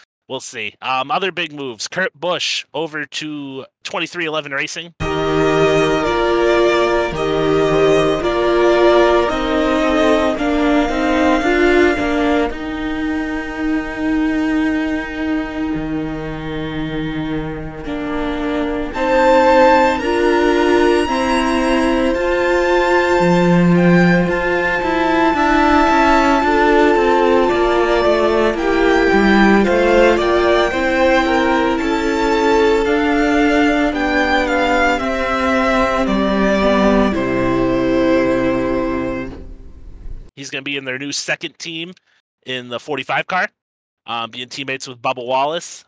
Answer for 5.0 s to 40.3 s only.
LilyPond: <<
  \new Staff \with { instrumentName = "violin" } { \time 4/4 \tempo 4 = 56 dis''4 d''4 dis''4 d''4 | dis''4 f''2 g''4~ | g''1~ | g''4 a''4 ais''2 |
a''4. g''8 a''2~ | a''2 g''4 f''8 g''8~ | g''4 a''4 f''4 g''8 f''8 | e''4 d''4 c''2 | }
  \new Staff \with { instrumentName = "violin" } { \time 4/4 ais'2~ ais'8 c''8 ais'4~ | ais'8 a'8 ais'2.~ | ais'1~ | ais'4 c''4 ais'4 c''4~ |
c''2. e''4 | a'4 d''4 g'4 c''8 d''8 | c''8 ais'8 a'2 g'4~ | g'1 | }
  \new Staff \with { instrumentName = "viola" } { \time 4/4 g'4 f'4 g'4 f'4 | dis'4 d'8 dis'8 f'8 d'8 dis'4~ | dis'1 | d'4 dis'4 f'4 c'4 |
f'2. e'4 | f'2 e'4 f'4 | e'2 d'2 | c'4. b8 e'2 | }
  \new Staff \with { instrumentName = "cello" } { \time 4/4 dis4 ais4 dis4 ais4 | c'4 ais8 c'8 d'8 ais8 dis'4~ | dis'2 dis2 | ais4 c'4 d'4 e'4 |
f'4 f4 f'8 e'8 d'8 cis'8 | d'8 c'8 ais8 a8 ais8 g8 a8 ais8 | c'4 cis'4 d'4 b4 | c'4 g4 c2 | }
>>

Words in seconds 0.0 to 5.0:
we'll see. Um, other big moves. Kurt Busch over to 2311 Racing.